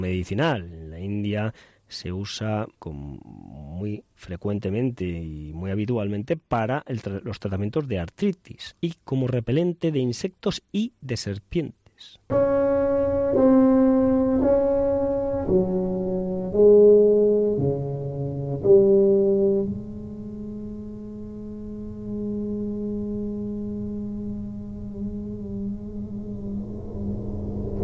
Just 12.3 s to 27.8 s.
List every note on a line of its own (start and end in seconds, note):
12.30 13.35 C#4
13.35 14.41 C4
14.41 15.46 C#4
15.48 16.52 F#3
16.52 17.57 G#3
17.57 18.63 C#3
18.63 19.65 G3
19.65 27.81 G#3